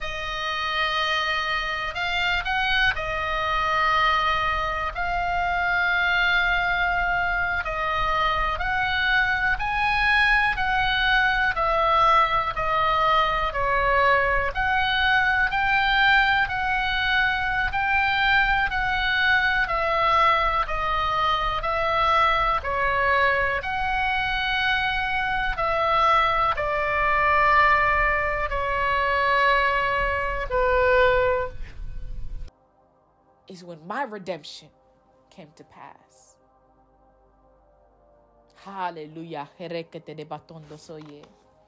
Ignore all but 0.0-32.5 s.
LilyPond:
\new Staff \with { instrumentName = "oboe" } { \time 4/4 \tempo 4 = 61 dis''2 f''8 fis''8 dis''4~ | dis''4 f''2~ f''8. dis''16~ | dis''8. fis''4 gis''4 fis''4 e''16~ | e''8. dis''4 cis''4 fis''4 g''16~ |
g''8. fis''4~ fis''16 g''4 fis''4 | e''4 dis''4 e''4 cis''4 | fis''2 e''4 d''4~ | d''4 cis''2 b'4 | }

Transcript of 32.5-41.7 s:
is when my redemption came to pass. Hallelujah.